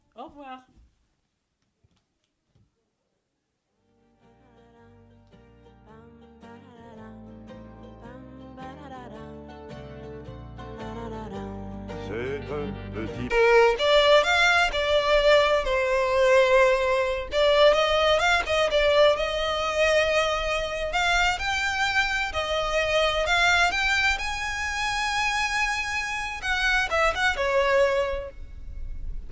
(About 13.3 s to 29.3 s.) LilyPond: \new Staff \with { instrumentName = "violin" } { \time 4/4 \tempo 4 = 128 ais'4 d''4 f''4 d''4~ | d''4 c''2.~ | c''8 d''4 dis''4 f''8 dis''8 d''8~ | d''8 dis''2.~ dis''8~ |
dis''16 f''4 g''2 dis''8.~ | dis''4~ dis''16 f''4 g''4 gis''8.~ | gis''1 | fis''4 e''8 fis''8 cis''2 | }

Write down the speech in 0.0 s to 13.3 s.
Au revoir. C'est un petit